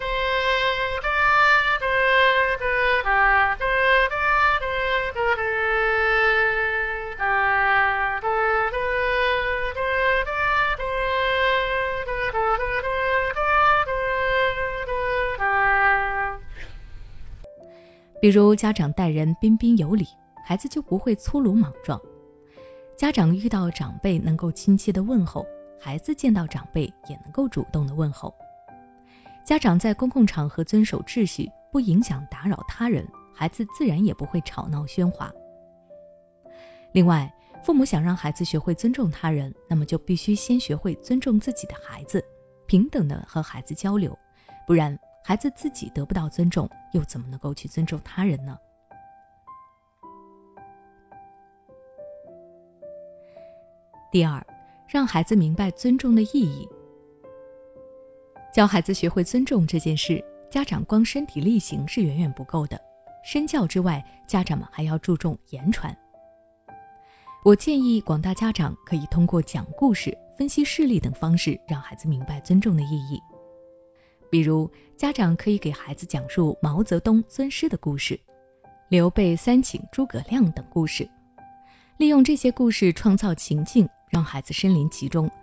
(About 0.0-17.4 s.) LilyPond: \new Staff \with { instrumentName = "oboe" } { \time 4/4 \tempo 4 = 117 c''2 d''4. c''8~ | c''4 b'4 g'4 c''4 | d''4 c''4 ais'8 a'4.~ | a'2 g'2 |
a'4 b'2 c''4 | d''4 c''2~ c''8 b'8 | a'8 b'8 c''4 d''4 c''4~ | c''4 b'4 g'2 | }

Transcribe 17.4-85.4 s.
比如，家长待人彬彬有礼，孩子就不会粗鲁莽撞；家长遇到长辈能够亲切的问候，孩子见到长辈也能够主动的问候；家长在公共场合遵守秩序，不影响打扰他人。孩子自然也不会吵闹喧哗。另外，父母想让孩子学会尊重他人，那么就必须先学会尊重自己的孩子，平等的和孩子交流，不然孩子自己得不到尊重，又怎么能够去尊重他人呢？第二，让孩子明白尊重的意义。教孩子学会尊重这件事，家长光身体力行是远远不够的。身教之外，家长们还要注重言传。我建议广大家长可以通过讲故事、分析事例等方式，让孩子明白尊重的意义。比如，家长可以给孩子讲述毛泽东尊师的故事、刘备三请诸葛亮等故事，利用这些故事创造情境，让孩子身临其中，